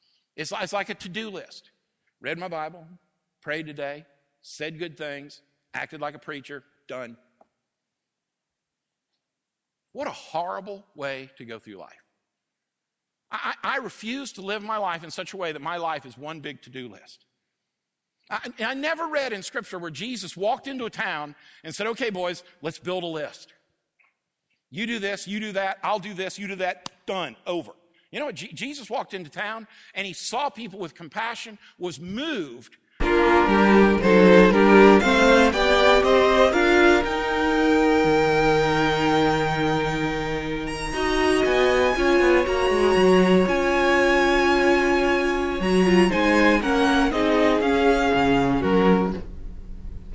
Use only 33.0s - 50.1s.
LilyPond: <<
  \new Staff \with { instrumentName = "violin" } { \time 4/4 \tempo 4 = 119 ais'2 c''4 ais'4 | f''4 g''4 dis''4 f''4 | g''1~ | g''2.~ g''16 ais''8.~ |
ais''8. gis''2 ais''4~ ais''16~ | ais''8. gis''2.~ gis''16~ | gis''4 ais''4 gis''4 fis''4 | dis''4 f''2 ais'4 | }
  \new Staff \with { instrumentName = "violin" } { \time 4/4 f'4 g'4 a'4 g'4 | c''4 d''4 c''4 ais'4~ | ais'1~ | ais'2.~ ais'8. dis''16~ |
dis''4.~ dis''16 cis''2~ cis''16~ | cis''1~ | cis''2 c''4 ais'4 | gis'2. fis'4 | }
  \new Staff \with { instrumentName = "viola" } { \time 4/4 d'2 dis'4 d'4 | c'4 g'2 f'4 | dis'1~ | dis'2.~ dis'8. fis'16~ |
fis'4.~ fis'16 f'4 fis'4~ fis'16~ | fis'8. f'2.~ f'16~ | f'4 fis'8 f'8 dis'4 cis'4 | dis'4 cis'2. | }
  \new Staff \with { instrumentName = "cello" } { \time 4/4 ais4 g4 fis4 g4 | a4 b4 c'4 d'4 | dis'2 dis2~ | dis2.~ dis8. dis'16~ |
dis'8. b4 cis'8 b8 ais8 gis8 fis16~ | fis8. cis'2.~ cis'16~ | cis'4 fis4 gis4 ais4 | c'4 cis'4 cis4 fis4 | }
>>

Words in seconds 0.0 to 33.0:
It's, it's like a to-do list. Read my Bible, prayed today, said good things, acted like a preacher, done. What a horrible way to go through life. I, I refuse to live my life in such a way that my life is one big to do list. I, I never read in scripture where Jesus walked into a town and said, okay, boys, let's build a list. You do this, you do that, I'll do this, you do that, done, over. You know what? Jesus walked into town and he saw people with compassion, was moved